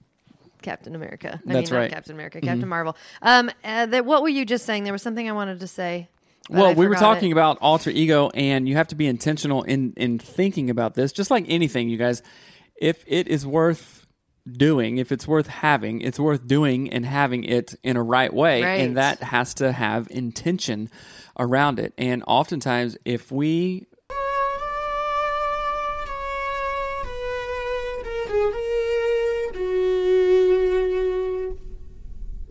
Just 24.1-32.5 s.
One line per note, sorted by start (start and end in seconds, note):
24.10 24.58 C#5
24.58 26.06 D5
26.06 27.04 C#5
27.04 28.02 B4
28.03 28.28 A#4
28.28 28.52 G#4
28.52 29.51 A#4
29.54 31.50 F#4